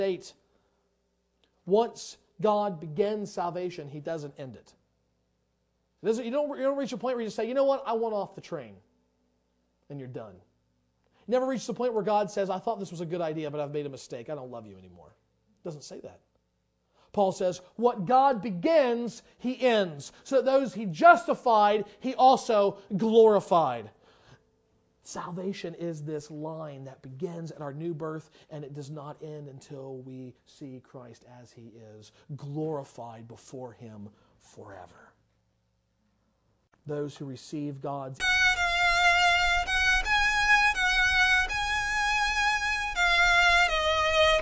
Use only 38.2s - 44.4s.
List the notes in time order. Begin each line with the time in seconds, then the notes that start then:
38.20 F#5
38.56 F5
39.66 F#5
40.04 G#5
40.74 F#5
41.49 G#5
42.95 F5
43.68 D#5